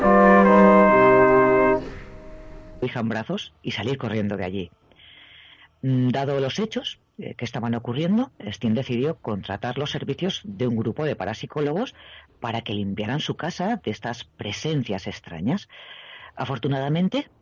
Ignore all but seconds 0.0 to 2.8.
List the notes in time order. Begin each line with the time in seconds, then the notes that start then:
0.00 G3 F4 B4 D5
0.44 D#4 C5
0.89 C3 G4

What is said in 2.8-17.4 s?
hija en brazos y salir corriendo de allí. Mm, dado los hechos eh, que estaban ocurriendo, Steen decidió contratar los servicios de un grupo de parapsicólogos para que limpiaran su casa de estas presencias extrañas. Afortunadamente,